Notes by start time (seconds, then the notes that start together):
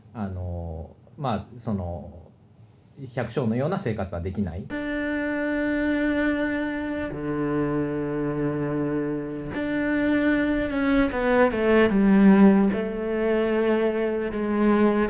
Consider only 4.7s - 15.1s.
4.70 D4
7.11 D3
9.54 D4
10.70 C#4
11.11 B3
11.51 A3
11.89 G3
12.73 A3
14.31 G#3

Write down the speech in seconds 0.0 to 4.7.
あのまあその百姓のような生活はできない。